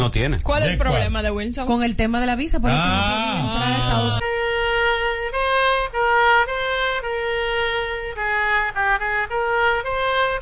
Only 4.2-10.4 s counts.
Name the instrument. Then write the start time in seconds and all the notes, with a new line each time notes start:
oboe
4.20 A#4
5.32 C5
5.93 A#4
6.46 C5
7.02 A#4
8.15 G#4
8.75 G4
8.99 G#4
9.30 A#4
9.83 C5